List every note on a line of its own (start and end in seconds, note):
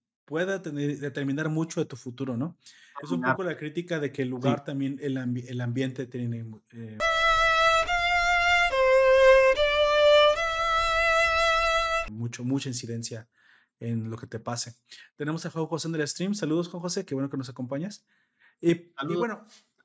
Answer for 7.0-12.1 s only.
7.00 7.85 E5
7.87 8.70 F5
8.70 9.55 C5
9.55 10.35 D5
10.35 12.04 E5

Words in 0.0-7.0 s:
pueda determinar mucho de tu futuro, ¿no? Es un poco la crítica de que el lugar también, el, el, ambiente tiene eh,